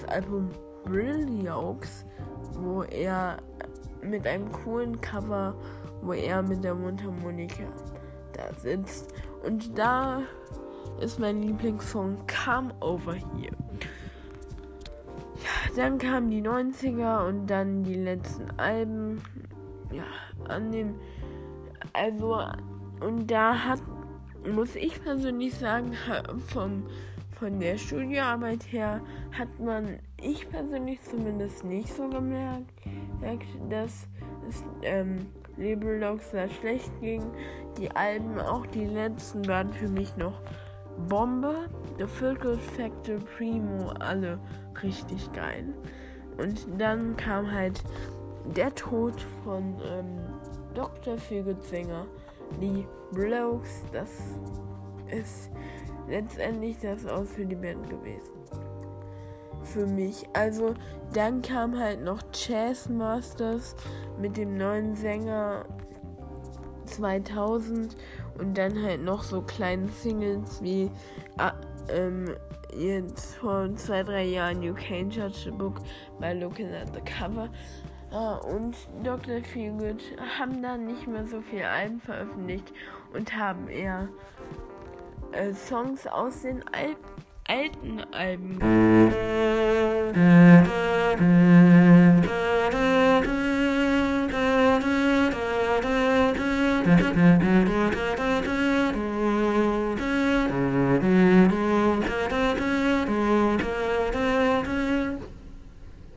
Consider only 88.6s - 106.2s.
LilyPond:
\new Staff \with { instrumentName = "cello" } { \time 4/4 \tempo 4 = 116 a,4 a2 f4 | ais4 f2 ais4 | c'4 cis'2 c'4 | cis'4 ais4 c'4 cis'4 |
f16 cis'16 f8 fis8 gis8 ais8 c'8 cis'4 | gis2 cis'4 cis4 | fis4 gis4 ais8 c'8 cis'4 | gis4 ais4 c'4 cis'4 | }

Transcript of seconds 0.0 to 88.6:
Album Brilliaux, wo er mit einem coolen Cover, wo er mit der Mundharmonika da sitzt. Und da ist mein Lieblingssong Come Over Here. Dann kamen die 90er und dann die letzten Alben. Ja, an dem. Also, und da hat, muss ich persönlich sagen, vom, von der Studioarbeit her hat man, ich persönlich zumindest nicht so gemerkt, dass es ähm, Label Logs da schlecht ging. Die Alben, auch die letzten, waren für mich noch Bombe, The Circle Factor, Primo, alle richtig geil. Und dann kam halt der Tod von ähm, Dr. Feelgood-Sänger Lee Blokes. Das ist letztendlich das aus für die Band gewesen. Für mich. Also dann kam halt noch Chess Masters mit dem neuen Sänger 2000 und dann halt noch so kleine Singles wie äh, ähm, jetzt vor zwei, drei Jahren You Can't Judge the Book by Looking at the Cover. Uh, und Dr. Feelgood haben dann nicht mehr so viele Alben veröffentlicht und haben eher äh, Songs aus den Al alten Alben